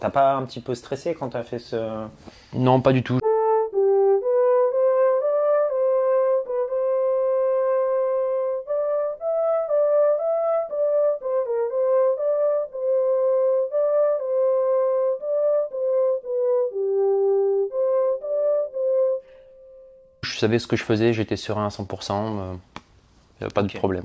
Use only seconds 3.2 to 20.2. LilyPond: \new Staff \with { instrumentName = "horn" } { \time 4/4 \tempo 4 = 120 a'4 g'4 b'4 c''4 | d''4 c''4. b'8 c''4~ | c''2. d''4 | e''4 d''4 e''4 d''4 |
c''8 ais'8 c''4 d''4 c''4~ | c''4 d''4 c''2 | d''4 c''4 b'4 g'4~ | g'4 c''4 d''4 c''4 | }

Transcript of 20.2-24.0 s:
Je savais ce que je faisais, j'étais serein à 100%. euh, avait pas de problème.